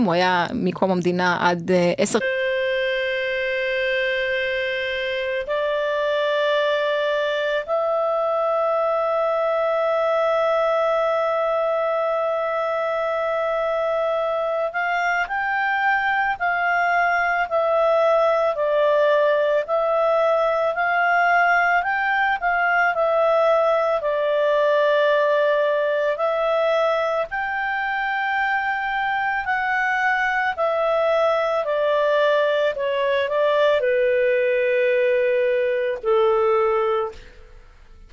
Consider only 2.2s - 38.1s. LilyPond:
\new Staff \with { instrumentName = "clarinet" } { \time 4/4 \tempo 4 = 55 c''2. d''4~ | d''4 e''2.~ | e''2.~ e''8 f''8 | g''4 f''4 e''4 d''4 |
e''4 f''4 g''8 f''8 e''4 | d''2 e''4 g''4~ | g''4 fis''4 e''4 d''4 | cis''8 d''8 b'2 a'4 | }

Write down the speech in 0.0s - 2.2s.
הוא היה מקום המדינה עד אה, עשר